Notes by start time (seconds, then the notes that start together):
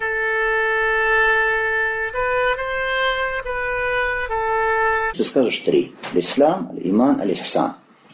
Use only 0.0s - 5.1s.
0.00 A4
2.14 B4
2.56 C5
3.44 B4
4.29 A4